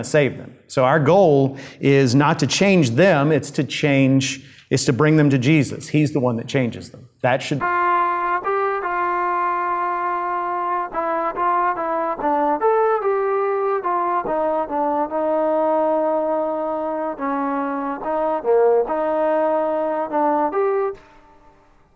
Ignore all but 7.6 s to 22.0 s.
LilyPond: \new Staff \with { instrumentName = "trombone" } { \time 4/4 \tempo 4 = 144 f'2 g'4 f'4~ | f'1 | e'4 f'4 e'4 d'4 | a'4 g'2 f'4 |
dis'4 d'4 dis'2~ | dis'2. cis'4~ | cis'4 dis'4 ais4 dis'4~ | dis'2 d'4 g'4 | }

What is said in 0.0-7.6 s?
to save them. So our goal is not to change them; it's to change. It's to bring them to Jesus. He's the one that changes them. That should